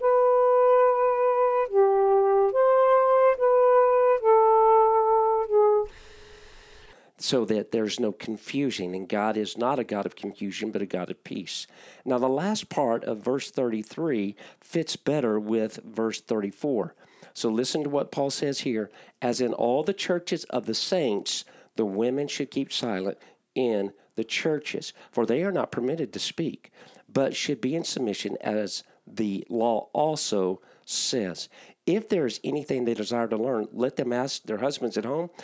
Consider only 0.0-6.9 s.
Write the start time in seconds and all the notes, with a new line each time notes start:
0.00 B4
1.68 G4
2.52 C5
3.37 B4
4.19 A4
5.46 G#4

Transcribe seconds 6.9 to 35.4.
so that there's no confusion. And God is not a God of confusion, but a God of peace. Now, the last part of verse 33 fits better with verse 34. So, listen to what Paul says here. As in all the churches of the saints, the women should keep silent in the churches, for they are not permitted to speak, but should be in submission as the law also says. If there is anything they desire to learn, let them ask their husbands at home,